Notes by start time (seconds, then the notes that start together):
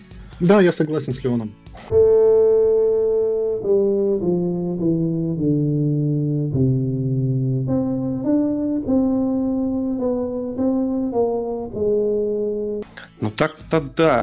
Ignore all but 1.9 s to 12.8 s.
1.90 A3
3.63 G3
4.21 F3
4.79 E3
5.37 D3
6.53 C3
7.67 C4
8.24 D4
8.86 C4
9.99 B3
10.57 C4
11.12 A#3
11.74 G#3